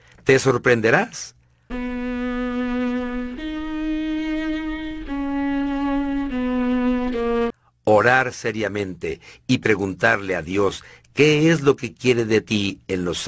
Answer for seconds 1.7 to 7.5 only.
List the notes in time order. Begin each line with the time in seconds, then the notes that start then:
1.70 B3
3.37 D#4
5.07 C#4
6.30 B3
7.13 A#3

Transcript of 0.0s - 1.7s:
Te sorprenderás.